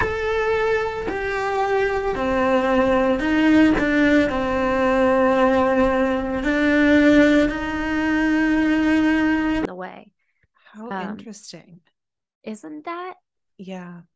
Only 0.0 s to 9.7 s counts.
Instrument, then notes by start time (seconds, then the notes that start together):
cello
0.00 A4
1.08 G4
2.15 C4
3.19 D#4
3.78 D4
4.29 C4
6.43 D4
7.49 D#4